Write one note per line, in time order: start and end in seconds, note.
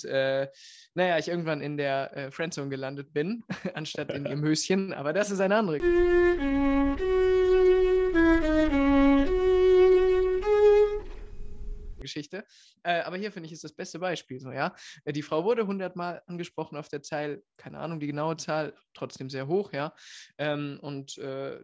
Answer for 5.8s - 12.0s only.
5.80 6.37 F4
6.37 6.95 C#4
6.99 8.13 F#4
8.13 8.41 E4
8.41 8.70 D#4
8.70 9.26 C#4
9.26 10.41 F#4
10.42 10.99 G#4